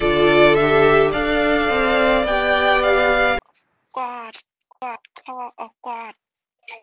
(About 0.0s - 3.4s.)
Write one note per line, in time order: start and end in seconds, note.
0.00 1.13 D3
0.00 0.57 F4
0.00 1.09 A4
0.00 0.54 D5
0.54 1.11 E5
0.61 1.14 G4
1.11 1.69 D4
1.11 2.27 A4
1.11 3.37 D5
1.11 2.25 F5
1.69 2.24 C4
2.24 3.37 B3
2.24 3.39 G4
2.24 2.82 G5
2.82 3.39 F5